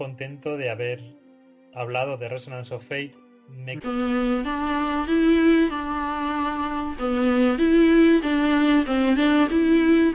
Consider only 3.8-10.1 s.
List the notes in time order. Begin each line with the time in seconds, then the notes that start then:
3.84 B3
4.44 D4
5.07 E4
5.69 D4
6.98 B3
7.58 E4
8.22 D4
8.86 C4
9.16 D4
9.50 E4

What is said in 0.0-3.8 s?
contento de haber hablado de Resonance of Fate. Me Mm.